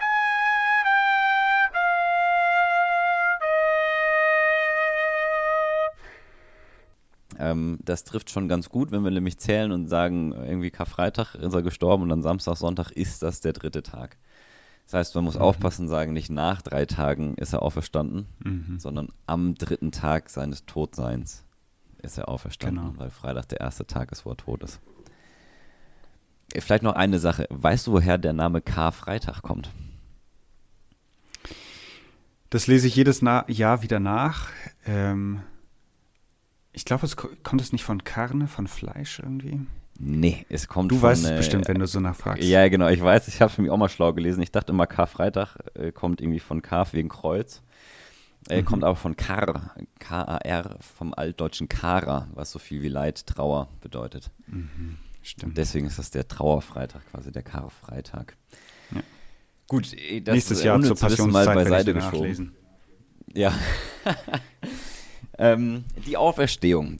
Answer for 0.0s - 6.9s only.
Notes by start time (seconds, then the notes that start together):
0.00 G#5
0.84 G5
1.73 F5
3.40 D#5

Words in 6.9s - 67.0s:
ähm, das trifft schon ganz gut, wenn wir nämlich zählen und sagen, irgendwie Karfreitag ist er gestorben und dann Samstag, Sonntag ist das der dritte Tag. Das heißt, man muss mhm. aufpassen, sagen, nicht nach drei Tagen ist er auferstanden, mhm. sondern am dritten Tag seines Todseins ist er auferstanden, genau. weil Freitag der erste Tag ist, wo er tot ist. Vielleicht noch eine Sache. Weißt du, woher der Name Karfreitag kommt? Das lese ich jedes Na Jahr wieder nach. Ähm, ich glaube, es kommt es nicht von Karne, von Fleisch irgendwie? Nee, es kommt du von. Du weißt es bestimmt, wenn du so nachfragst. Ja, genau, ich weiß. Ich habe es mir auch mal schlau gelesen. Ich dachte immer, Karfreitag äh, kommt irgendwie von Kaf wegen Kreuz. Er mhm. kommt aber von Kar, K-A-R, vom altdeutschen Kara, was so viel wie Leid, Trauer bedeutet. Mhm. Stimmt. Und deswegen ist das der Trauerfreitag, quasi der Karfreitag. Ja. Gut, äh, das Nächstes Jahr zur Passionszeit mal beiseite geschoben. Ja. ähm, die Auferstehung.